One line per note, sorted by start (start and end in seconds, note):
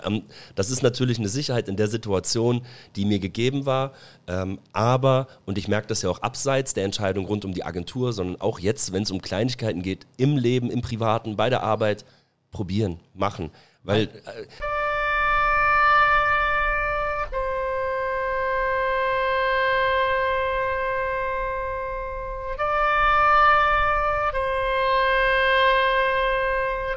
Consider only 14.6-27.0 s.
14.60 17.25 D5
17.32 22.58 C5
22.58 24.33 D5
24.33 26.97 C5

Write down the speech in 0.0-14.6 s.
Ähm, das ist natürlich eine Sicherheit in der Situation, die mir gegeben war, ähm, aber, und ich merke das ja auch abseits der Entscheidung rund um die Agentur, sondern auch jetzt, wenn es um Kleinigkeiten geht, im Leben, im Privaten, bei der Arbeit, probieren, machen. Weil äh,